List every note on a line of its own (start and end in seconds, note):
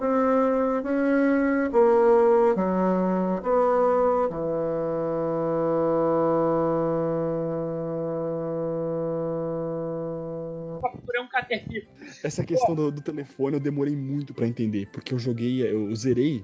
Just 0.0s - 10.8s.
0.00 0.83 C4
0.83 1.70 C#4
1.72 2.55 A#3
2.55 3.42 F#3
3.42 4.29 B3
4.29 10.81 E3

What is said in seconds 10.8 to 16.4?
capturei um Caterpillar. Essa questão do, do telefone eu demorei muito pra entender, porque eu joguei, eu zerei,